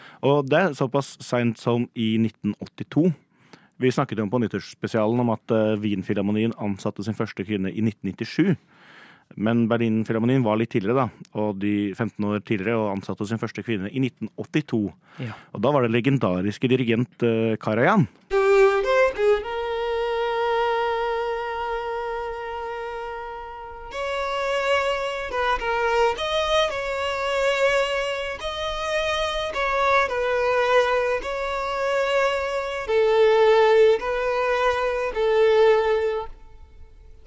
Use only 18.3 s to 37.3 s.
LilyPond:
\new Staff \with { instrumentName = "violin" } { \time 4/4 \tempo 4 = 107 g'4 c''8 gis'8 ais'2~ | ais'1~ | ais'2 cis''2~ | cis''8 b'8 ais'4 dis''4 cis''4~ |
cis''2 dis''2 | cis''4 b'2 cis''4~ | cis''2 a'2 | b'2 a'2 | }